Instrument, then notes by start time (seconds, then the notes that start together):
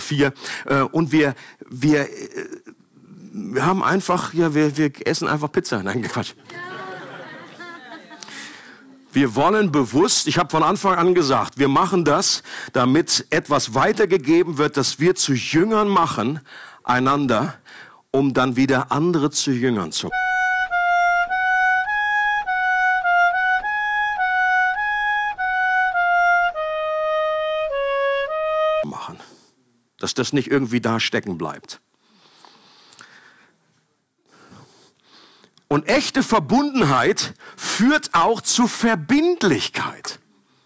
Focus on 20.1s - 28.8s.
clarinet
20.10 F#5
20.69 F5
21.28 F#5
21.85 G#5
22.45 F#5
23.02 F5
23.31 F#5
23.61 G#5
24.17 F#5
24.74 G#5
25.37 F#5
25.93 F5
26.53 D#5
27.69 C#5
28.27 D#5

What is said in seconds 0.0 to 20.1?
vier, äh, und wir, wir, äh, wir haben einfach, ja, wir, wir essen einfach Pizza. Nein, Quatsch. Wir wollen bewusst, ich habe von Anfang an gesagt, wir machen das, damit etwas weitergegeben wird, dass wir zu Jüngern machen, einander, um dann wieder andere zu Jüngern zu